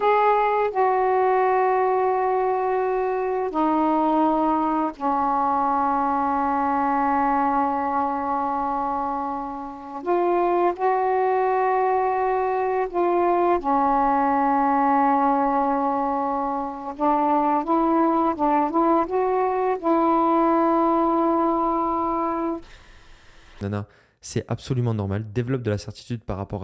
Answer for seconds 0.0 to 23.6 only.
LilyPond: \new Staff \with { instrumentName = "saxophone" } { \time 4/4 \tempo 4 = 85 gis'4 fis'2.~ | fis'4 dis'2 cis'4~ | cis'1~ | cis'2~ cis'16 f'4 fis'8.~ |
fis'2~ fis'16 f'4 cis'8.~ | cis'1 | d'4 e'4 d'8 e'8 fis'4 | e'1 | }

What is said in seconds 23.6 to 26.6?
Nana? C'est absolument normal. Développe de la certitude par rapport